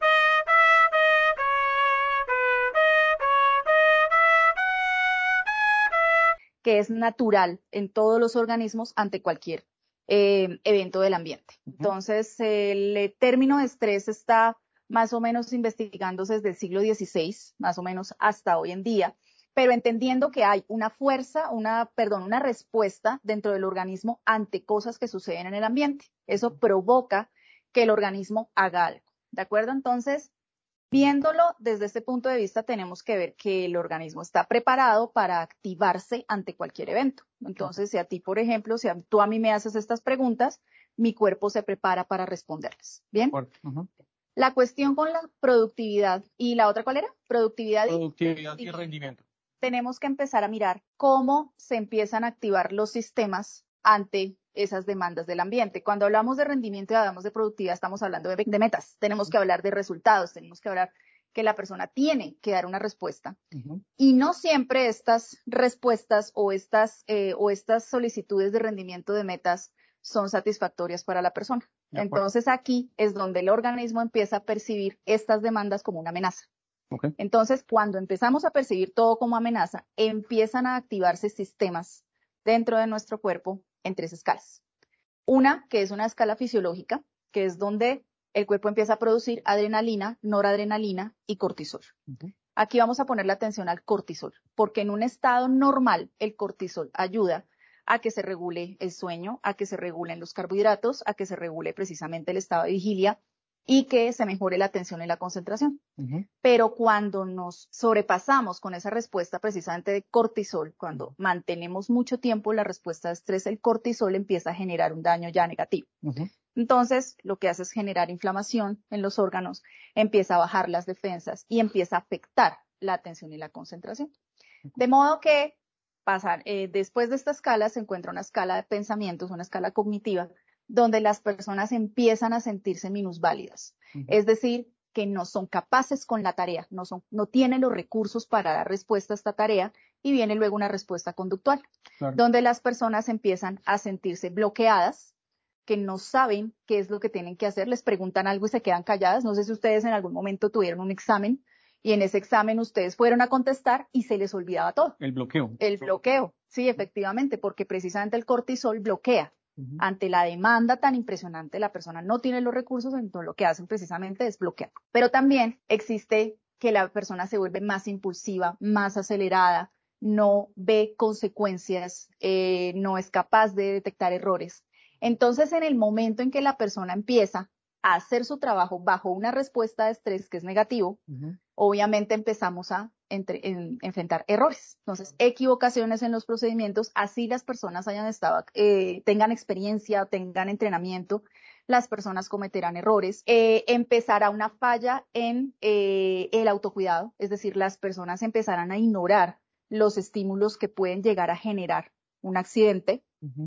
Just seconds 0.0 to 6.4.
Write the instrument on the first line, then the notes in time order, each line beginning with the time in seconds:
trumpet
0.01 D#5
0.46 E5
0.91 D#5
1.37 C#5
2.27 B4
2.74 D#5
3.19 C#5
3.66 D#5
4.10 E5
4.56 F#5
5.45 G#5
5.91 E5